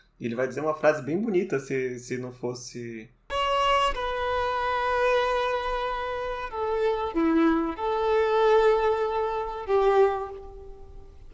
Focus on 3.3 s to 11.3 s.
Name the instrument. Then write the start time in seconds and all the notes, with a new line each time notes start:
violin
3.30 C#5
3.94 B4
6.50 A4
7.14 E4
7.76 A4
9.66 G4